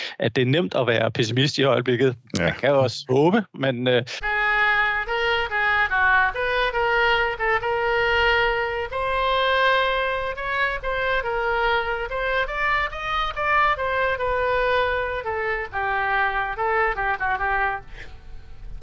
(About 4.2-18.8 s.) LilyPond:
\new Staff \with { instrumentName = "oboe" } { \time 4/4 \tempo 4 = 141 gis'2 ais'4 gis'4 | fis'4 b'4 ais'4. a'8 | ais'2. c''4~ | c''2~ c''8 cis''4 c''8~ |
c''8 ais'2 c''4 d''8~ | d''8 dis''4 d''4 c''4 b'8~ | b'2 a'4 g'4~ | g'4 a'4 g'8 fis'8 g'4 | }